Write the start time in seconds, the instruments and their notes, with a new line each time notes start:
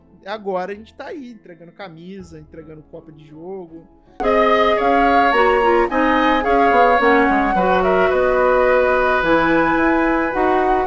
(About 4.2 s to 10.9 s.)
4.20 bassoon C4, clarinet G#4, flute D#5, oboe D#5
4.76 bassoon C#4, oboe C#5, flute F5
5.31 bassoon A#3, clarinet F#4, flute A#5
5.62 clarinet F4
5.89 bassoon C4, clarinet D#4, oboe D#5, flute G#5
6.40 bassoon C#4, clarinet G#4, oboe C#5, flute F5
6.70 bassoon B3
6.98 bassoon A#3, clarinet C#4, flute F#5
7.29 bassoon G#3
7.54 bassoon F#3, clarinet F#4, oboe B4
7.83 oboe A#4, flute E5
8.09 bassoon B3, oboe B4, flute D#5
9.22 bassoon E3, clarinet E4, flute G#5
9.76 bassoon E4
10.31 bassoon D#4, clarinet F#4, flute F#5